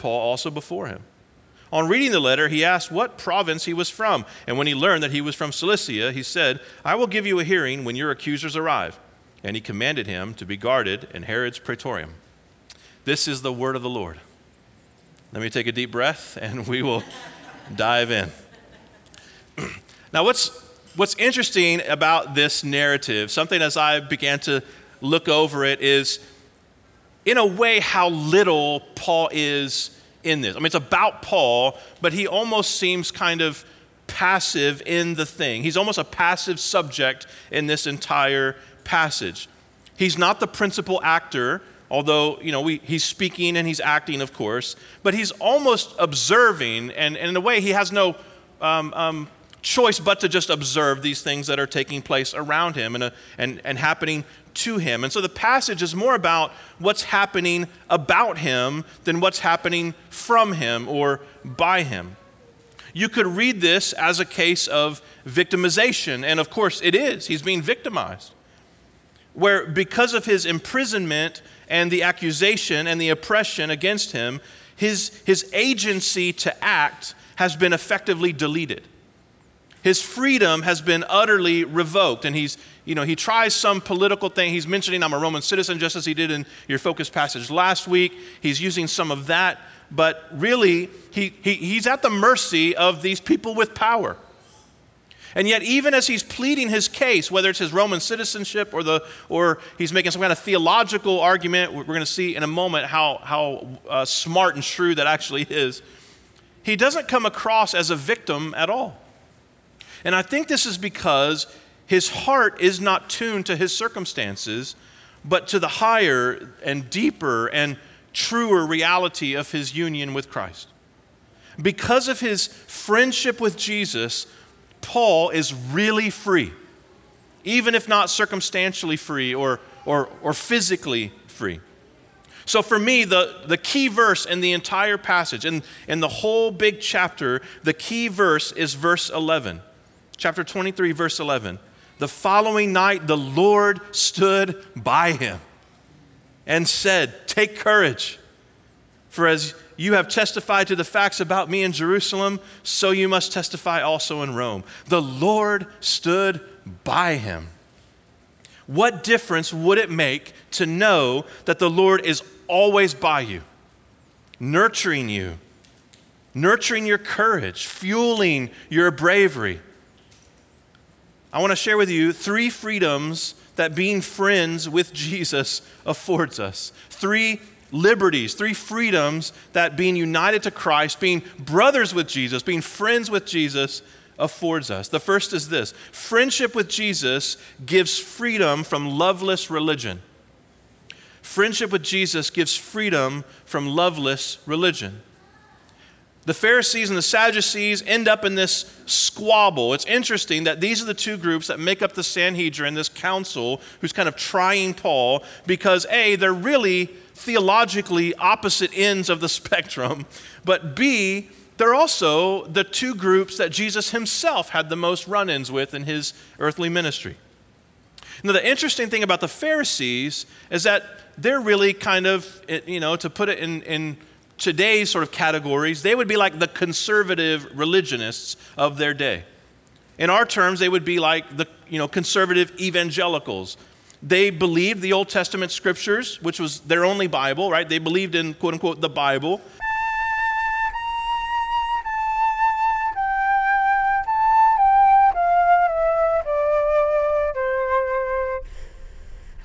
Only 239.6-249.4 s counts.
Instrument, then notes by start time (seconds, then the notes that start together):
flute
239.60 A5
240.72 A#5
241.83 A5
242.94 G5
244.05 A5
244.57 G5
245.13 F5
245.68 E5
246.24 D5
247.34 C5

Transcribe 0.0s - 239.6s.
Paul also before him. On reading the letter, he asked what province he was from. And when he learned that he was from Cilicia, he said, I will give you a hearing when your accusers arrive. And he commanded him to be guarded in Herod's praetorium. This is the word of the Lord. Let me take a deep breath and we will dive in. now, what's, what's interesting about this narrative, something as I began to look over it, is in a way how little Paul is in this. I mean, it's about Paul, but he almost seems kind of passive in the thing. He's almost a passive subject in this entire passage. He's not the principal actor although you know we, he's speaking and he's acting of course but he's almost observing and, and in a way he has no um, um, choice but to just observe these things that are taking place around him and, uh, and, and happening to him. And so the passage is more about what's happening about him than what's happening from him or by him. You could read this as a case of victimization and of course it is. He's being victimized. Where because of his imprisonment and the accusation and the oppression against him, his, his agency to act has been effectively deleted. His freedom has been utterly revoked. And he's, you know, he tries some political thing. He's mentioning, I'm a Roman citizen, just as he did in your focus passage last week. He's using some of that. But really, he, he, he's at the mercy of these people with power. And yet, even as he's pleading his case, whether it's his Roman citizenship or, the, or he's making some kind of theological argument, we're going to see in a moment how, how uh, smart and shrewd that actually is, he doesn't come across as a victim at all. And I think this is because his heart is not tuned to his circumstances, but to the higher and deeper and truer reality of his union with Christ. Because of his friendship with Jesus, Paul is really free, even if not circumstantially free or, or, or physically free. So, for me, the, the key verse in the entire passage, in, in the whole big chapter, the key verse is verse 11. Chapter 23, verse 11. The following night, the Lord stood by him and said, Take courage, for as you have testified to the facts about me in Jerusalem, so you must testify also in Rome. The Lord stood by him. What difference would it make to know that the Lord is always by you, nurturing you, nurturing your courage, fueling your bravery? I want to share with you three freedoms that being friends with Jesus affords us. Three liberties, three freedoms that being united to Christ, being brothers with Jesus, being friends with Jesus affords us. The first is this friendship with Jesus gives freedom from loveless religion. Friendship with Jesus gives freedom from loveless religion. The Pharisees and the Sadducees end up in this squabble. It's interesting that these are the two groups that make up the Sanhedrin, this council, who's kind of trying Paul, because A, they're really theologically opposite ends of the spectrum, but B, they're also the two groups that Jesus himself had the most run ins with in his earthly ministry. Now, the interesting thing about the Pharisees is that they're really kind of, you know, to put it in, in today's sort of categories, they would be like the conservative religionists of their day. In our terms, they would be like the you know, conservative evangelicals. They believed the Old Testament scriptures, which was their only Bible, right? They believed in quote unquote the Bible,